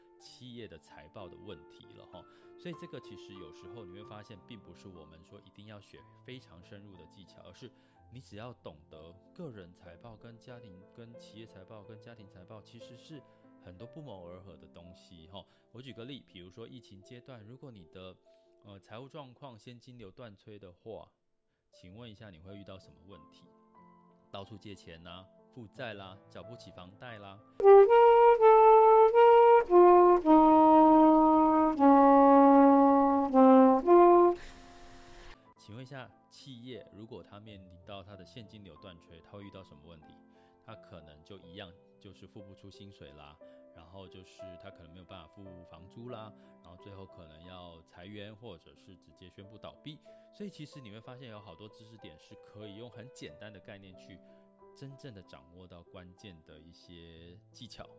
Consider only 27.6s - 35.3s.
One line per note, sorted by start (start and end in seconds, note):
27.60 27.86 G4
27.86 28.37 A#4
28.37 29.11 A4
29.11 29.62 A#4
29.67 30.19 F4
30.21 31.74 D#4
31.74 33.29 C#4
33.29 33.81 C4
33.82 34.34 F4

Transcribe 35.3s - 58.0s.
请问一下，企业如果他面临到他的现金流断炊，他会遇到什么问题？他可能就一样，就是付不出薪水啦，然后就是他可能没有办法付房租啦，然后最后可能要裁员，或者是直接宣布倒闭。所以其实你会发现有好多知识点是可以用很简单的概念去真正的掌握到关键的一些技巧。